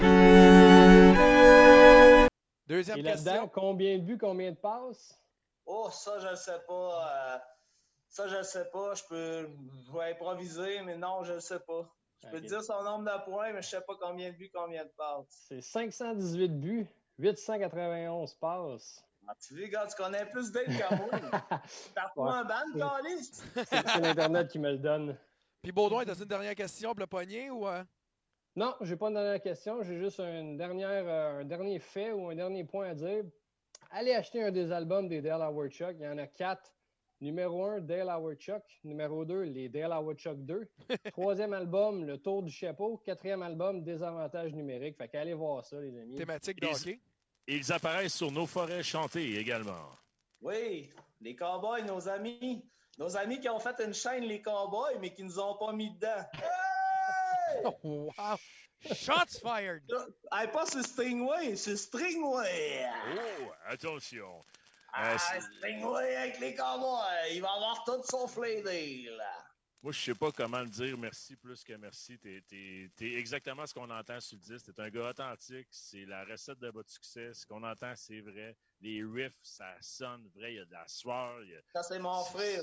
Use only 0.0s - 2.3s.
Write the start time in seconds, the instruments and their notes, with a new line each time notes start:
0.00 cello F#3, viola C#4, violin A4 F#5
1.12 cello B3, viola D4, violin B4 G#5